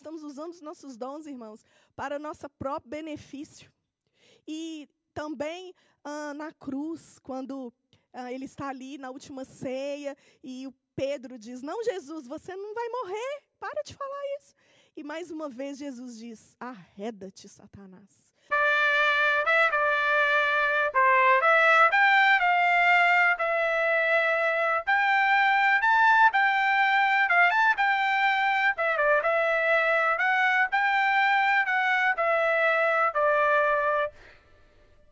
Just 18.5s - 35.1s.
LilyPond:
\new Staff \with { instrumentName = "trumpet" } { \time 4/4 \tempo 4 = 123 d''2 e''8 d''4.~ | d''4 c''4 e''4 g''4 | f''2 e''2~ | e''4 g''2 a''4 |
g''2 f''8 a''8 g''4~ | g''4 e''8 d''8 e''2 | fis''4 g''2 fis''4 | e''2 d''2 | }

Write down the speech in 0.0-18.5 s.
estamos usando os nossos dons, irmãos, para nosso próprio benefício. E também ah, na cruz, quando ah, ele está ali na última ceia e o Pedro diz: Não, Jesus, você não vai morrer, para de falar isso. E mais uma vez Jesus diz: Arreda-te, Satanás,